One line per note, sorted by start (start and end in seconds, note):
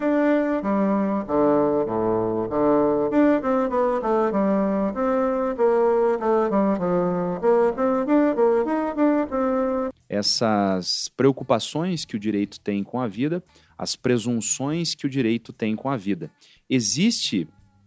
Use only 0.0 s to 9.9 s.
0.00 0.62 D4
0.62 1.24 G3
1.27 1.85 D3
1.85 2.47 A2
2.49 3.10 D3
3.10 3.41 D4
3.42 3.69 C4
3.69 4.00 B3
4.01 4.31 A3
4.31 4.93 G3
4.93 5.55 C4
5.57 6.19 A#3
6.19 6.49 A3
6.49 6.78 G3
6.78 7.40 F3
7.41 7.72 A#3
7.76 8.06 C4
8.06 8.35 D4
8.35 8.65 A#3
8.65 8.95 D#4
8.95 9.26 D4
9.30 9.91 C4